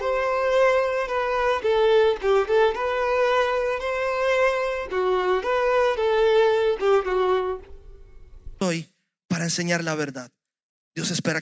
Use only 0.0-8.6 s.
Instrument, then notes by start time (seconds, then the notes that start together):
violin
0.00 C5
1.07 B4
1.62 A4
2.21 G4
2.47 A4
2.74 B4
3.80 C5
4.90 F#4
5.43 B4
5.96 A4
6.79 G4
7.05 F#4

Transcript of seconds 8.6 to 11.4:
hoy para enseñar la verdad? Dios espera